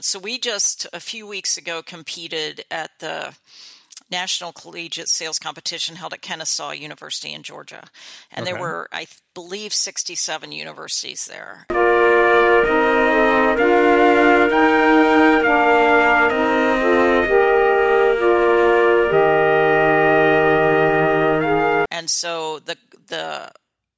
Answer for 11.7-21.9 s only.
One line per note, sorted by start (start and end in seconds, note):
11.70 12.62 A#3
11.70 12.63 F4
11.70 13.11 A#4
11.70 12.64 D5
12.64 13.57 C4
12.64 13.57 D#4
12.64 13.56 D#5
13.11 13.53 A4
13.53 14.49 D4
13.53 14.48 F4
13.53 16.77 A#4
13.53 14.50 F5
14.48 15.40 D#4
14.48 15.41 D#4
14.48 15.43 G5
15.41 16.30 A#3
15.41 16.32 D4
15.41 16.29 F5
16.29 17.22 C4
16.29 16.78 D#4
16.29 18.14 D#5
16.79 17.24 F4
16.79 17.26 A4
17.24 19.10 A#3
17.24 18.16 G4
17.24 21.86 A#4
18.16 19.07 F4
18.16 19.12 D5
19.07 21.86 D#3
19.07 21.38 G4
19.07 21.40 D#5
21.40 21.86 G#4
21.40 21.86 F5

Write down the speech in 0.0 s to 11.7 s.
So we just a few weeks ago competed at the National Collegiate Sales Competition held at Kennesaw University in Georgia. And okay. there were, I believe, 67 universities there.